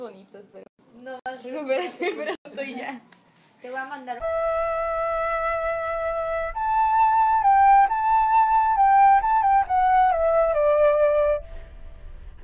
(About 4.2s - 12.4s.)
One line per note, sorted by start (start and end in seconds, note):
4.20 6.53 E5
6.54 7.42 A5
7.42 7.87 G5
7.89 8.76 A5
8.76 9.20 G5
9.21 9.42 A5
9.42 9.64 G5
9.67 10.11 F#5
10.11 10.54 E5
10.54 11.42 D5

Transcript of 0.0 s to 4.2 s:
bonitos, pero No, recupérate pronto y ya. te voy a mandar